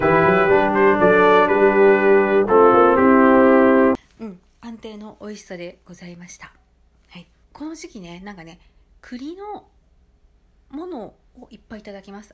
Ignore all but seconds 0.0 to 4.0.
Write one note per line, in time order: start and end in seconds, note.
0.00 0.25 E3
0.00 0.49 E4
0.00 0.98 G4
0.00 0.73 B4
0.25 0.48 F#3
0.48 0.98 G3
0.48 2.47 D4
0.74 0.99 C5
0.98 1.48 F#3
0.98 1.48 A4
0.98 1.47 D5
1.47 2.47 G3
1.47 2.48 G4
1.47 2.47 B4
2.48 2.73 A3
2.48 3.95 C4
2.48 2.98 F4
2.48 2.96 A4
2.73 2.98 A#3
2.96 3.95 C4
2.96 3.95 E4
2.96 3.95 G4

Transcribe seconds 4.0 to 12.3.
うん安定の美味しさでございました。はい。この時期ねなんかね栗のものをいっぱいいただきます。